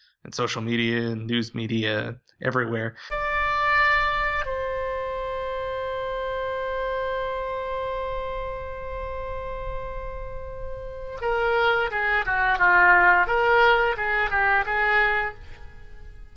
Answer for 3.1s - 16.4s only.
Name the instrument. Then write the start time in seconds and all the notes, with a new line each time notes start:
oboe
3.10 D5
4.45 C5
11.21 A#4
11.90 G#4
12.25 F#4
12.58 F4
13.27 A#4
13.97 G#4
14.30 G4
14.65 G#4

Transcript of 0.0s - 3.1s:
and social media and news media everywhere.